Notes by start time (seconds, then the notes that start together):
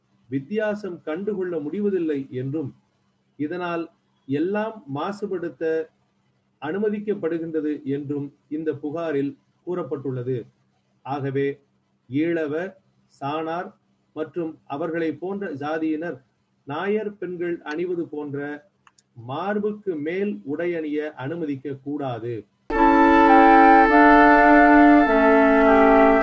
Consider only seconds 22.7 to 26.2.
22.70 C#4 E4 A4 A5
23.28 G5
23.88 D4 F5
25.05 A3 C#4 E5
25.66 G4